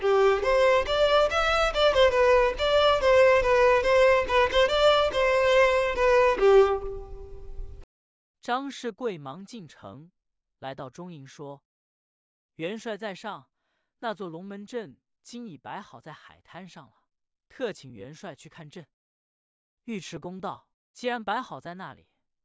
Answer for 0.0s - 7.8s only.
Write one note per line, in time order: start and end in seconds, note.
0.00 0.42 G4
0.42 0.85 C5
0.86 1.29 D5
1.30 1.73 E5
1.74 1.94 D5
1.94 2.11 C5
2.11 2.53 B4
2.58 3.01 D5
3.01 3.42 C5
3.42 3.82 B4
3.82 4.25 C5
4.28 4.49 B4
4.51 4.68 C5
4.68 5.11 D5
5.12 5.95 C5
5.95 6.37 B4
6.39 6.81 G4